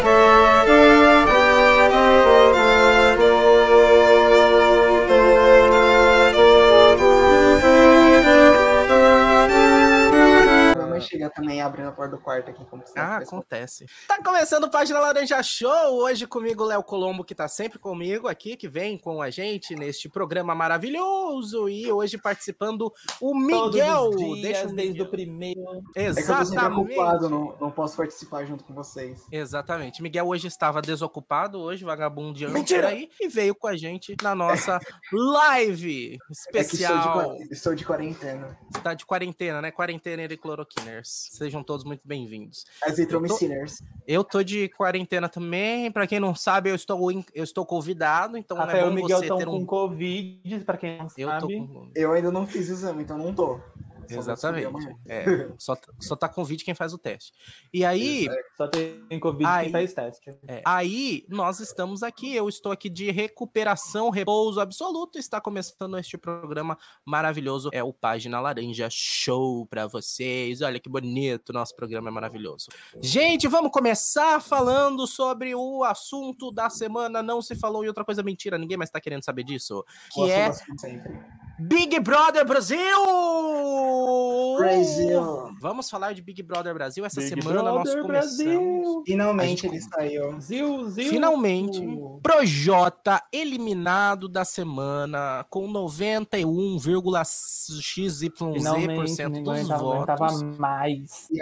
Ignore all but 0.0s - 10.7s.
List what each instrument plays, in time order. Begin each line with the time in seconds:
0.00 bassoon A3, cello A4, saxophone C#5, violin E5
0.66 bassoon D4, saxophone D5, violin F5
1.25 bassoon B3, cello G4, violin G5
1.90 bassoon C4, saxophone C5, violin D#5
2.23 bassoon A#3
2.52 bassoon A3, cello F4, violin F5
3.16 bassoon A#3, saxophone A#4, violin D5
5.07 bassoon A3, violin C5, saxophone C5
5.71 violin F5
6.32 bassoon A#3, saxophone A#4, violin D5
6.66 saxophone G#4
6.95 bassoon B3, saxophone G4, violin G5
7.28 cello D4
7.59 bassoon C4, cello E4, saxophone C5
8.22 bassoon B3, cello D4, saxophone D5
8.55 cello G4
8.87 bassoon C4, saxophone C5, violin E5
9.48 bassoon C#4, saxophone A4, violin A5
10.09 bassoon D4, cello F#4, violin F#5
10.44 bassoon C#4, cello E4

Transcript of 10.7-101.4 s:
minha mãe chega também abrindo a porta do quarto aqui, como você Ah, acontece. Tá começando o Página Laranja Show. Hoje comigo o Léo Colombo, que tá sempre comigo aqui, que vem com a gente neste programa maravilhoso. E hoje participando o Miguel. Todos os dias, Deixa o desde Miguel. o primeiro. É que eu tô sempre Exatamente. ocupado, não, não posso participar junto com vocês. Exatamente. Miguel hoje estava desocupado, hoje vagabundeando Mentira! por aí, e veio com a gente na nossa live É de, especial. qua- estou de quarentena. Está de quarentena, né? Quarentena e cloroquiners. Sejam todos muito bem-vindos. Azitromiciners. Eu tô de quarentena também. Pra quem não sabe, eu estou, in- eu estou convidado, então não é bom Miguel você ter com um. Covid, pra quem não Eu tô sabe. com. Eu ainda não fiz exame, então não tô. Exatamente. É, só, só tá com vídeo quem faz o teste. E aí, Só tem Covid Aí- quem faz teste. É, Aí nós estamos aqui, eu estou aqui de recuperação, repouso absoluto. Está começando este programa maravilhoso, é o Página Laranja Show para vocês. Olha que bonito, nosso programa é maravilhoso. Gente, vamos começar falando sobre o assunto da semana. Não se falou em outra coisa mentira, ninguém mais está querendo saber disso, que Gosto é. Big Brother Brasil. Brasil. Vamos falar de Big Brother Brasil essa Big semana nós Brother começamos. Brasil. Finalmente ele saiu. Zil, zil. Finalmente, Projota eliminado da semana com 91,xyz Finalmente, dos ninguém aguentava votos. mais. E